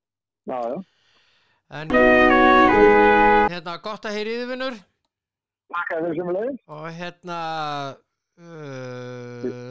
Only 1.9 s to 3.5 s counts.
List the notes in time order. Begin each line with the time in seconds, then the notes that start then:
1.90 B3 D#4 F#4 D#5
2.30 C#5
2.68 G#3 G#4 B4